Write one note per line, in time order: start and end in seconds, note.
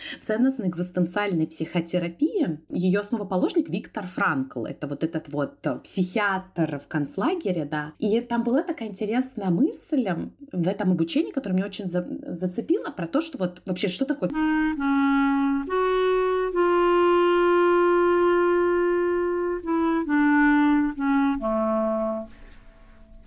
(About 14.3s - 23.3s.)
14.30 14.74 D#4
14.76 15.64 C#4
15.67 16.52 F#4
16.52 19.61 F4
19.63 20.05 E4
20.05 20.93 D4
20.94 21.38 C#4
21.38 22.26 A3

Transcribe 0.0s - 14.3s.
ценностной экзистенциальной психотерапии. Ее основоположник Виктор Франкл. Это вот этот вот психиатр в концлагере, да. И там была такая интересная мысль в этом обучении, которая меня очень за зацепила, про то, что вот вообще что такое